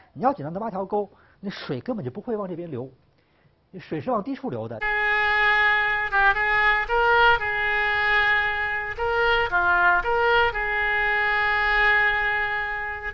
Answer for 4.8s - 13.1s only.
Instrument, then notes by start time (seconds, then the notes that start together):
oboe
4.80 G#4
6.11 G4
6.34 G#4
6.88 A#4
7.39 G#4
8.97 A#4
9.50 F4
10.03 A#4
10.52 G#4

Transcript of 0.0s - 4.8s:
你要简单的挖条沟，那水根本就不会往这边流，水是往低处流的。